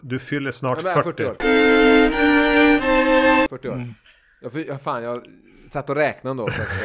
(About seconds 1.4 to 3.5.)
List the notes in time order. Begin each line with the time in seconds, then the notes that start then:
1.40 C4 D#4 A4 F5
2.09 D4 A#4 G5
2.78 C4 D#4 C5 A5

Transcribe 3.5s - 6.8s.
40 år. Mm. Jag, fan, jag satt och räknade då.